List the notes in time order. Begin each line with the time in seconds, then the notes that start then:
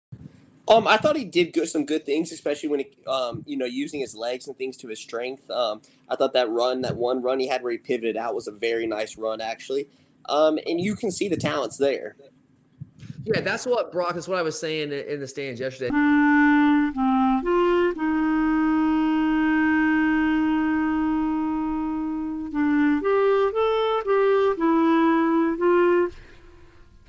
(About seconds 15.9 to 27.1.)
15.90 D4
16.92 C4
17.42 F4
17.95 D#4
22.51 D4
23.01 G4
23.52 A4
24.05 G4
24.56 E4
25.57 F4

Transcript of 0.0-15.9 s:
Um, I thought he did good, some good things, especially when he, um, you know, using his legs and things to his strength. Um, I thought that run, that one run he had where he pivoted out, was a very nice run, actually. Um, and you can see the talents there. Yeah, that's what Brock. That's what I was saying in the stands yesterday.